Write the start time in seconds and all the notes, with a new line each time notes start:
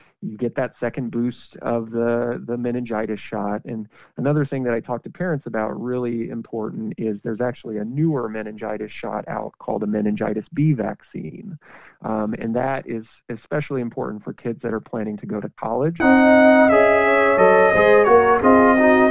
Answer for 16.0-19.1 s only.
16.00 C4 D#4 D#5 F#5
16.69 C#4 G#4 E5
17.05 C#5
17.37 F#3 A4 D#5
17.72 G#3 G#4 C5
18.03 A#3 F#4 A#4 C#5
18.40 C4 F4 G#4 D#5
18.77 D#4 F#4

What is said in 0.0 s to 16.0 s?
you get that second boost of the the meningitis shot. And another thing that i talk to parents about really important is there's actually a newer meningitis shot out called a meningitis b vaccine. Um, and that is especially important for kids that are planning to go to college.